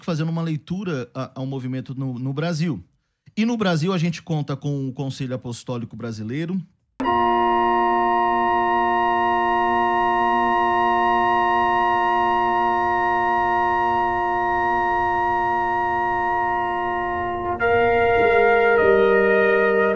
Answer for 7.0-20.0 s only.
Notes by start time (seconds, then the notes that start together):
7.00 A#3 F4 C#5 A#5
17.59 A#4 F5
18.19 G#3
18.77 G3 D#5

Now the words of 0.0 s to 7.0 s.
fazendo uma leitura ao movimento no, no Brasil. E no Brasil a gente conta com o Conselho Apostólico Brasileiro,